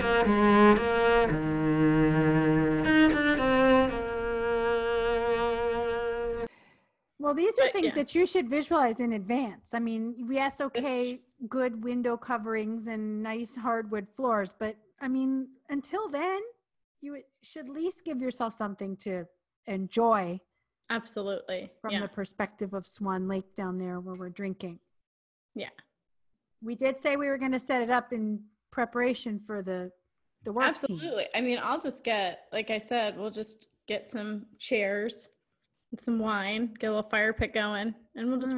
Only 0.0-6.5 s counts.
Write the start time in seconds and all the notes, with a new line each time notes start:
0.00 A#3
0.24 G#3
0.76 A#3
1.30 D#3
2.84 D#4
3.13 D4
3.38 C4
3.89 A#3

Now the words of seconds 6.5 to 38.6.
Well, these are but, things yeah. that you should visualize in advance. I mean, yes, okay, it's... good window coverings and nice hardwood floors, but I mean, until then, you should at least give yourself something to enjoy. Absolutely. From yeah. the perspective of Swan Lake down there where we're drinking. Yeah. We did say we were going to set it up in preparation for the the work Absolutely. Team. I mean, I'll just get like I said, we'll just get some chairs some wine, get a little fire pit going, and we'll just mm.